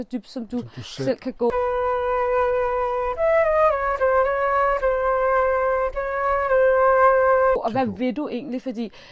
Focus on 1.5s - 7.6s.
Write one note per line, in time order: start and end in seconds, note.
1.50 3.15 B4
3.16 3.44 E5
3.44 3.70 D#5
3.70 3.97 C#5
3.99 4.24 C5
4.24 4.79 C#5
4.81 5.91 C5
5.94 6.49 C#5
6.49 7.56 C5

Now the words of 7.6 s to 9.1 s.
Og hvad gå. vil du egentlig? Fordi